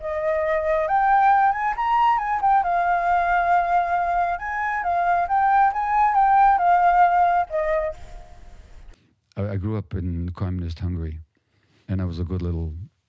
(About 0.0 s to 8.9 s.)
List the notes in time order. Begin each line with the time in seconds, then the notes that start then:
0.00 D#5
0.87 G5
1.52 G#5
1.76 A#5
2.18 G#5
2.41 G5
2.63 F5
4.39 G#5
4.83 F5
5.28 G5
5.73 G#5
6.14 G5
6.58 F5
7.49 D#5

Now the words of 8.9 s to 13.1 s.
I grew up in communist Hungary, and I was a good little